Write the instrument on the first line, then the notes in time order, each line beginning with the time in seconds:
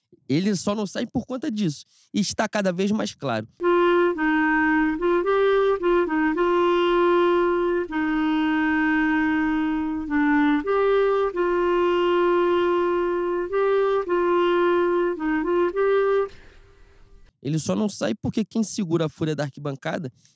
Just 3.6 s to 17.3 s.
clarinet
3.60 F4
4.14 D#4
4.98 F4
5.23 G4
5.79 F4
6.06 D#4
6.34 F4
7.89 D#4
10.07 D4
10.63 G4
11.33 F4
13.49 G4
14.06 F4
15.16 D#4
15.43 F4
15.73 G4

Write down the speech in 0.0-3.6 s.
Ele só não sai por conta disso. E está cada vez mais claro.